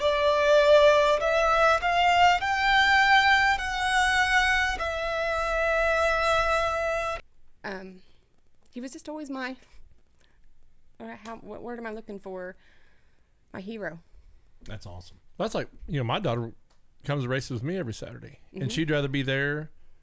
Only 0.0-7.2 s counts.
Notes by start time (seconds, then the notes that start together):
0.00 D5
1.20 E5
1.81 F5
2.41 G5
3.57 F#5
4.78 E5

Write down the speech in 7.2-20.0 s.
um, he was just always my or how what word am I looking for? My hero. That's awesome. That's like you know, my daughter comes to races with me every Saturday, Mm-hmm. and she'd rather be there